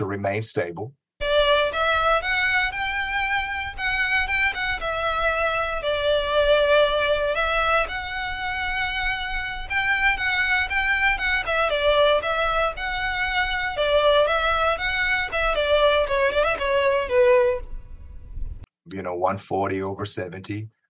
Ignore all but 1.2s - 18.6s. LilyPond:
\new Staff \with { instrumentName = "violin" } { \time 4/4 \tempo 4 = 117 d''4 e''4 fis''4 g''4~ | g''4 fis''4 g''8 fis''8 e''4~ | e''4 d''2. | e''4 fis''2.~ |
fis''8 g''4 fis''4 g''4 fis''8 | e''8 d''4 e''4 fis''4.~ | fis''8 d''4 e''4 fis''4 e''8 | d''4 cis''8 d''16 e''16 cis''4 b'4 | }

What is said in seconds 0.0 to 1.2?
remained stable,